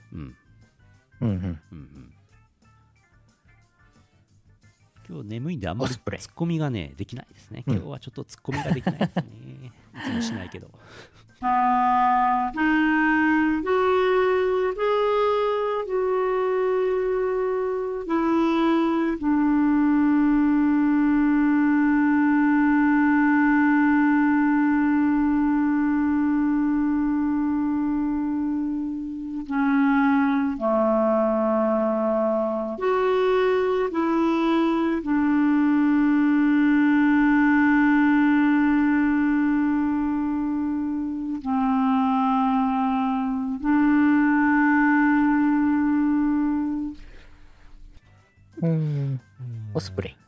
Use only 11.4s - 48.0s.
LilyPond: \new Staff \with { instrumentName = "clarinet" } { \time 4/4 \tempo 4 = 54 b4 dis'4 fis'4 gis'4 | fis'2 e'4 d'4~ | d'1~ | d'1~ |
d'16 cis'4 a2 fis'8.~ | fis'16 e'4 d'2~ d'8.~ | d'2. c'4~ | c'4 d'2. | }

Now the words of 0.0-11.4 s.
うん。うんうん。うんうん。今日眠いんであんまりツッコミがね、できないですね。うん今日はちょっとツッコミができないですね。いつもしないけど。